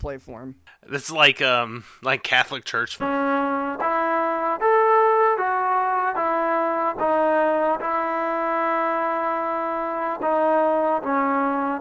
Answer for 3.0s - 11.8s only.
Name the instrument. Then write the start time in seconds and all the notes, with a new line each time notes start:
trombone
3.00 C#4
3.80 E4
4.60 A4
5.37 F#4
6.15 E4
6.99 D#4
7.80 E4
10.22 D#4
11.02 C#4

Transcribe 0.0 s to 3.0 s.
play for him. It's like, um, like Catholic Church